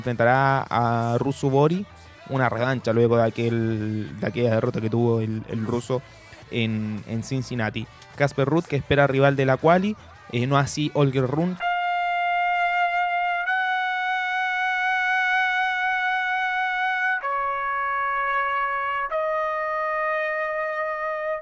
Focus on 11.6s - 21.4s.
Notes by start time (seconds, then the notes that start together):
11.60 F5
13.46 F#5
17.21 C#5
19.10 D#5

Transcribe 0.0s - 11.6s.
enfrentará a Russo Bori, una revancha luego de, aquel, de aquella derrota que tuvo el, ruso en, Cincinnati. Casper Ruth, que espera rival de la quali, eh, no así Olger Run,